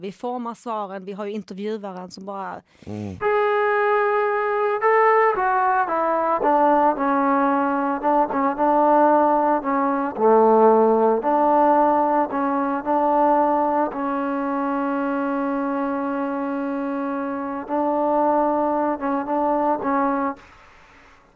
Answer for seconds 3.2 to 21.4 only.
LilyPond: \new Staff \with { instrumentName = "trombone" } { \time 4/4 \tempo 4 = 112 gis'2. a'4 | fis'4 e'4 d'4 cis'4~ | cis'4 d'8 cis'8 d'2 | cis'4 a2 d'4~ |
d'4 cis'4 d'2 | cis'1~ | cis'2. d'4~ | d'4. cis'8 d'4 cis'4 | }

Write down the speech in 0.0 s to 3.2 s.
Vi formar svaren. Vi har ju intervjuaren som bara Mm.